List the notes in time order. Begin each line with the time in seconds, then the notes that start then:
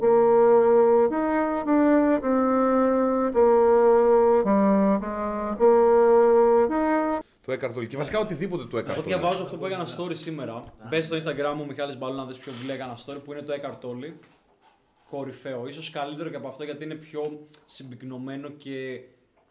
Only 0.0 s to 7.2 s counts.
0.00 A#3
1.10 D#4
1.65 D4
2.21 C4
3.33 A#3
4.44 G3
5.00 G#3
5.59 A#3
6.68 D#4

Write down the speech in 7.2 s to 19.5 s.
Το Eckhart Tolle. Και βασικά οτιδήποτε του Eckhart Εγώ Tolle. διαβάζω αυτό που έκανα story σήμερα. Μπε στο Instagram μου, Μιχάλης Μπαλού, να δεις ποιο βιβλίο έκανα story που είναι το Eckhart Tolle. Κορυφαίο. Ίσως καλύτερο και από αυτό γιατί είναι πιο συμπυκνωμένο και